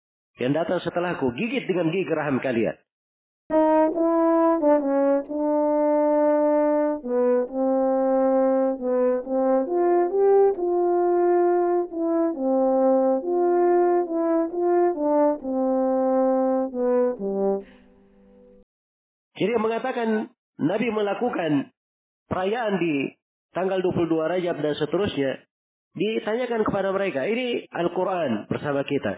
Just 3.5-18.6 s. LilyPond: \new Staff \with { instrumentName = "horn" } { \time 4/4 \tempo 4 = 136 dis'4 e'4. d'8 cis'4 | d'1 | b4 c'2. | b4 c'4 f'4 g'4 |
f'2. e'4 | c'2 f'2 | e'4 f'4 d'4 c'4~ | c'2 b4 g4 | }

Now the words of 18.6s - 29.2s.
Jadi yang mengatakan Nabi melakukan perayaan di tanggal 22 Rajab dan seterusnya Ditanyakan kepada mereka, ini Al-Quran bersama kita.